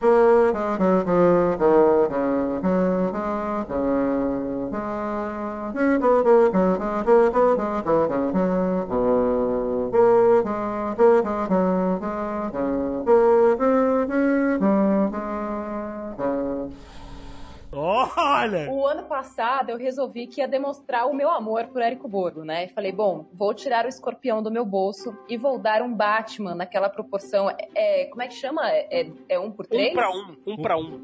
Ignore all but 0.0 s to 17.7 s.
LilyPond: \new Staff \with { instrumentName = "bassoon" } { \time 4/4 \tempo 4 = 115 ais4 gis8 fis8 f4 dis4 | cis4 fis4 gis4 cis4~ | cis4 gis2 cis'8 b8 | ais8 fis8 gis8 ais8 b8 gis8 e8 cis8 |
fis4 b,2 ais4 | gis4 ais8 gis8 fis4 gis4 | cis4 ais4 c'4 cis'4 | g4 gis2 cis4 | }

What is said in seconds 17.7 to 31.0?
Olha! O ano passado eu resolvi que queria demonstrar o meu amor por Érico Borgo, né? E falei, bom, vou tirar o escorpião do meu bolso e vou dar um Batman naquela proporção. É, é- como é que chama? É, é um por três? Um pra um, um pra um.